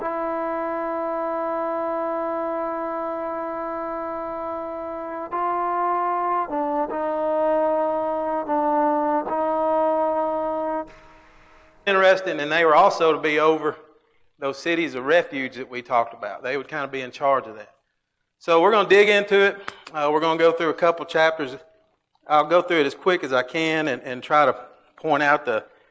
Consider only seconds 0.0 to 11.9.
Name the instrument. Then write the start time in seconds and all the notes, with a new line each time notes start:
trombone
0.00 E4
5.31 F4
6.49 D4
6.90 D#4
8.45 D4
9.29 D#4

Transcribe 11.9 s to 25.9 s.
interesting, and they were also to be over those cities of refuge that we talked about. They would kind of be in charge of that. So we're going to dig into it. Uh, we're going to go through a couple chapters. I'll go through it as quick as I can and, and try to point out the,